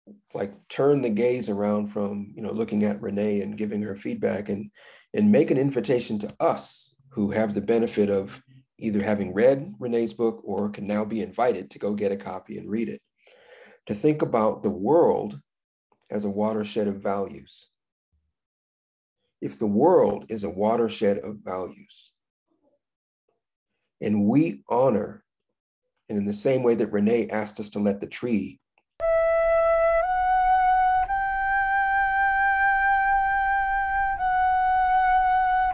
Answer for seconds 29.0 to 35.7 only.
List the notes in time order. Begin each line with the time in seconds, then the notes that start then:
29.00 E5
30.02 F#5
31.07 G5
34.17 F#5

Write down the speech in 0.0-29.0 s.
like turn the gaze around from you know looking at Renee and giving her feedback and and make an invitation to us who have the benefit of either having read Renee's book or can now be invited to go get a copy and read it to think about the world as a watershed of values. If the world is a watershed of values, and we honor, and in the same way that Renee asked us to let the tree